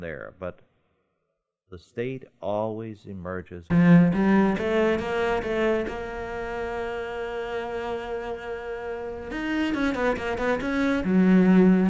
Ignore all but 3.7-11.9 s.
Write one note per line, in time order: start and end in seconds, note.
3.70 4.12 F3
4.13 4.57 G3
4.58 4.99 A3
4.99 5.42 A#3
5.42 5.86 A3
5.87 9.31 A#3
9.31 9.74 D#4
9.74 9.95 C#4
9.95 10.16 B3
10.16 10.38 A#3
10.38 10.59 B3
10.60 11.04 C#4
11.04 11.89 F#3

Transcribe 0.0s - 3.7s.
there, but the state always emerges